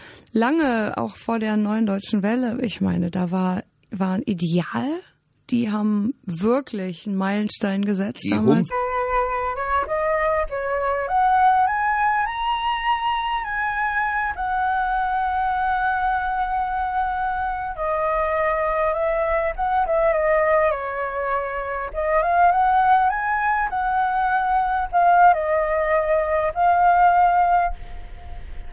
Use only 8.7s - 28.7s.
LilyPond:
\new Staff \with { instrumentName = "flute" } { \time 4/4 \tempo 4 = 101 b'4. cis''8 dis''4 cis''4 | fis''4 gis''4 ais''2 | gis''4. fis''2~ fis''8~ | fis''2.~ fis''16 dis''8.~ |
dis''4~ dis''16 e''4 fis''8 e''8 dis''8.~ | dis''16 cis''2 dis''8 f''8 fis''8.~ | fis''16 gis''4 fis''2 f''8. | dis''2 f''2 | }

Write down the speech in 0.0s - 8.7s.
lange auch vor der neuen deutschen Welle, ich meine, da war, war ein Ideal. Die haben wirklich einen Meilenstein gesetzt Die damals.